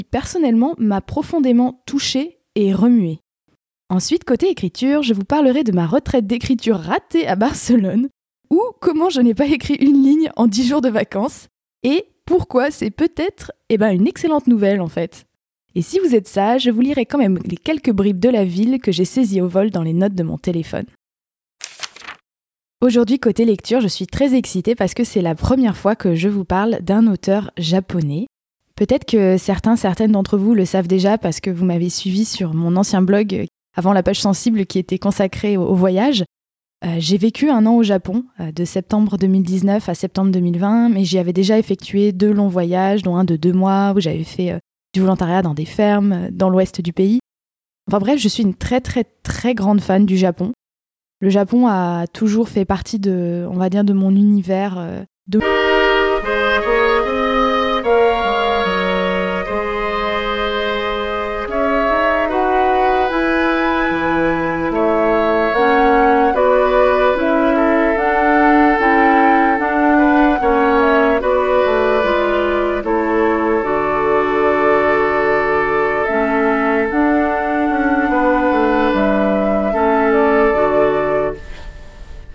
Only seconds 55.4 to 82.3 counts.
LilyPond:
<<
  \new Staff \with { instrumentName = "flute" } { \time 4/4 \tempo 4 = 74 dis''2. f''4 | dis''2.~ dis''8 e''8~ | e''8 fis''4 gis''2 e''8~ | e''8 fis''4 d''4 e''4 fis''8~ |
fis''8 g''4 fis''4. e''8 d''8~ | d''4. cis''4 d''4.~ | d''4. e''4 fis''4.~ | fis''4 e''4. d''4. | }
  \new Staff \with { instrumentName = "oboe" } { \time 4/4 ais'4 c''8 cis''8 dis''4 cis''4~ | cis''4 c''2~ c''8 cis''8~ | cis''8 b'2. cis''8~ | cis''4. b'4. a'4~ |
a'2 b'8 cis''4 b'8~ | b'4. a'2~ a'8~ | a'1 | b'2 a'2 | }
  \new Staff \with { instrumentName = "clarinet" } { \time 4/4 g'4 gis'2 ais'4~ | ais'4 gis'2.~ | gis'8 fis'4 e'2~ e'8~ | e'8 cis'4 fis'4 e'4 d'8~ |
d'8 e'4 d'4 cis'4 fis'8~ | fis'8 f'4 e'4 fis'4.~ | fis'4. cis'4 d'4.~ | d'2 cis'4 fis'4 | }
  \new Staff \with { instrumentName = "bassoon" } { \time 4/4 dis'4 gis8 ais8 c'4 ais8 gis8 | fis4 gis2~ gis8 cis'8 | dis'4. e'4 e4 a8~ | a8 ais4 b4 cis'4 d'8~ |
d'8 cis'4 d'4 ais4 b8 | a8 gis4 a4 d4.~ | d4. a4 d'4 cis'8 | b8 a8 g4 a4 d4 | }
>>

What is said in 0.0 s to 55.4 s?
personnellement, m'a profondément touché et remué. Ensuite, côté écriture, je vous parlerai de ma retraite d'écriture ratée à Barcelone, ou comment je n'ai pas écrit une ligne en 10 jours de vacances, et pourquoi c'est peut-être eh ben, une excellente nouvelle en fait. Et si vous êtes sage, je vous lirai quand même les quelques bribes de la ville que j'ai saisies au vol dans les notes de mon téléphone. Aujourd'hui, côté lecture, je suis très excitée parce que c'est la première fois que je vous parle d'un auteur japonais. Peut-être que certains, certaines d'entre vous le savent déjà parce que vous m'avez suivi sur mon ancien blog euh, avant la page sensible qui était consacrée au, voyage. Euh, j'ai vécu un an au Japon, euh, de septembre 2019 à septembre 2020, mais j'y avais déjà effectué deux longs voyages, dont un de deux mois où j'avais fait du volontariat dans des fermes dans l'ouest du pays. Enfin bref, je suis une très très très grande fan du Japon. Le Japon a toujours fait partie de, on va dire, de mon univers, euh, de